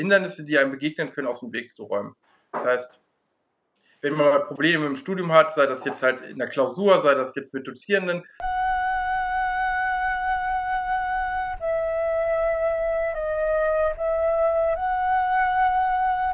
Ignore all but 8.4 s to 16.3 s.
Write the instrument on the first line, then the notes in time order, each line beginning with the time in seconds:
flute
8.40 F#5
11.59 E5
13.14 D#5
13.97 E5
14.75 F#5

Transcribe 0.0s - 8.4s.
Hindernisse, die einem begegnen können, aus dem Weg zu räumen. Das heißt, wenn man mal Probleme im Studium hat, sei das jetzt halt in der Klausur, sei das jetzt mit Dozierenden,